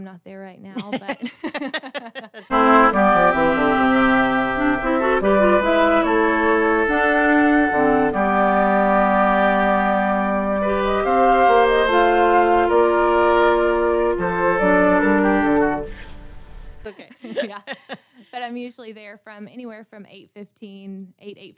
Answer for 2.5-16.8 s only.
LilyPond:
<<
  \new Staff \with { instrumentName = "flute" } { \time 4/4 \tempo 4 = 144 c''4 d''4 e''2~ | e''2~ e''8 d''4 e''8~ | e''8 cis''2 fis''4.~ | fis''4. d''2~ d''8~ |
d''1 | dis''8 f''4. dis''8 f''4.~ | f''8 d''2.~ d''8 | c''4 d''4 ais'4 a'4 | }
  \new Staff \with { instrumentName = "oboe" } { \time 4/4 e'4 g'2.~ | g'2 a'8 b'4.~ | b'8 a'2.~ a'8~ | a'4. g'2~ g'8~ |
g'2.~ g'8 b'8~ | b'8 c''2.~ c''8~ | c''8 ais'2.~ ais'8 | a'2~ a'8 g'4 fis'8 | }
  \new Staff \with { instrumentName = "clarinet" } { \time 4/4 c'4 b4 c'2~ | c'4 d'8 e'8 fis'8 g'8 f'8 e'8~ | e'2~ e'8 d'4.~ | d'8 c'4 b2~ b8~ |
b2.~ b8 g'8~ | g'2~ g'8 f'4.~ | f'1~ | f'4 d'2. | }
  \new Staff \with { instrumentName = "bassoon" } { \time 4/4 a4 g8 f8 e8 d8 c4~ | c4. c'4 g4 gis8~ | gis8 a2 d'4.~ | d'8 d4 g2~ g8~ |
g1~ | g8 c'4 ais4 a4.~ | a8 ais2.~ ais8 | f4 fis4 g4 d4 | }
>>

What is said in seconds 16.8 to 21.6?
okay. yeah. But I'm usually there from anywhere from 8:15, 8